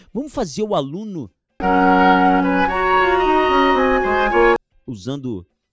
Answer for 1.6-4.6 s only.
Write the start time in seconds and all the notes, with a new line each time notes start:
1.60 F#3 C#4 A#4 F#5
2.43 B4 G#5
2.66 F#4 C#5 A#5
3.00 F4
3.18 D#5
3.25 D#4
3.49 C#4
3.73 C4 G#5
4.03 G#3 C5
4.30 A#3 F4 C#5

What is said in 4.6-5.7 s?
usando